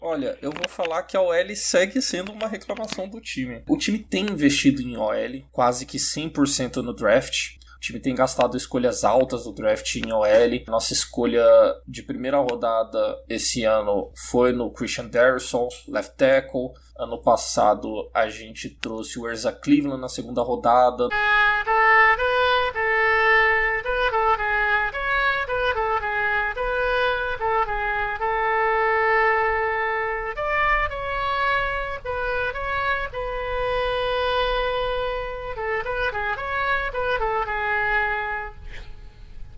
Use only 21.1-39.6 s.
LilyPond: \new Staff \with { instrumentName = "oboe" } { \time 4/4 \tempo 4 = 110 gis'4 a'4 b'4 a'4~ | a'4 b'8 a'8 gis'4 cis''4 | b'8 a'8 gis'4 b'4. a'8 | gis'4 a'2.~ |
a'4 d''4 cis''2 | b'4 cis''4 b'2~ | b'2~ b'8 a'8 b'8 gis'8 | cis''4 b'8 a'8 gis'2 | }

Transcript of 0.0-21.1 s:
Olha, eu vou falar que a OL segue sendo uma reclamação do time. O time tem investido em OL, quase que 100% no draft. O time tem gastado escolhas altas do draft em OL. Nossa escolha de primeira rodada esse ano foi no Christian Darrison, left tackle. Ano passado a gente trouxe o Erza Cleveland na segunda rodada.